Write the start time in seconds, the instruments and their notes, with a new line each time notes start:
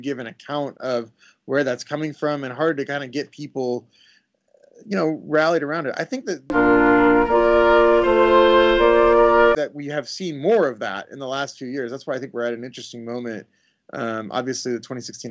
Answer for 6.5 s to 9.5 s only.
6.50 bassoon A#2, clarinet D4, oboe F4, flute A#4
7.25 bassoon A#3, clarinet F4, oboe A#4, flute D5
8.02 bassoon A3, oboe C5, flute C5
8.78 bassoon A#3, flute D5
9.17 oboe A#4